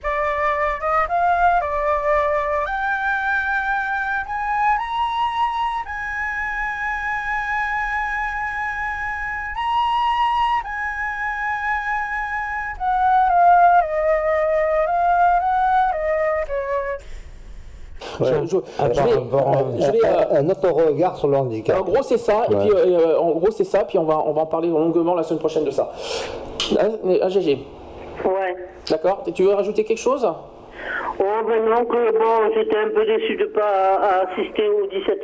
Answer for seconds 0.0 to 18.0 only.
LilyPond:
\new Staff \with { instrumentName = "flute" } { \time 4/4 \tempo 4 = 113 d''4. dis''8 f''4 d''4~ | d''4 g''2. | gis''4 ais''2 gis''4~ | gis''1~ |
gis''2 ais''2 | gis''1 | fis''4 f''4 dis''2 | f''4 fis''4 dis''4 cis''4 | }